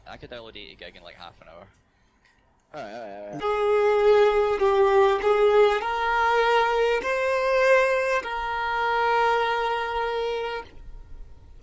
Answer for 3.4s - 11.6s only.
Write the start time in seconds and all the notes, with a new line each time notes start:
3.40 G#4
4.59 G4
5.22 G#4
5.81 A#4
7.02 C5
8.22 A#4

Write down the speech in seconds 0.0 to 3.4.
I could download 80 gig in like half an hour. All right, all right, all right.